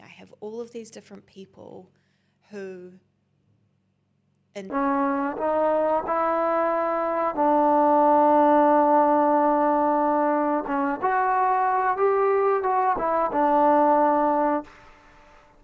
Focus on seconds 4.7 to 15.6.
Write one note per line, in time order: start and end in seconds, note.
4.70 5.36 C#4
5.37 6.03 D#4
6.06 7.35 E4
7.35 10.64 D4
10.67 11.00 C#4
11.01 11.97 F#4
11.97 12.63 G4
12.63 12.96 F#4
12.98 13.31 E4
13.32 14.64 D4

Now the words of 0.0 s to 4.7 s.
I have all of these different people who, in